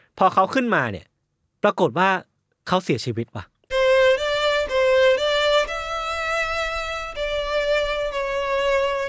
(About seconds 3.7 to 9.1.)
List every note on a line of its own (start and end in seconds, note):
3.70 4.17 C5
4.17 4.66 D5
4.69 5.17 C5
5.17 5.66 D5
5.67 7.14 E5
7.15 8.11 D5
8.11 9.09 C#5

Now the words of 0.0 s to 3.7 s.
พอเขาขึ้นมาเนี่ยปรากฏว่าเขาเสียชีวิตว่ะ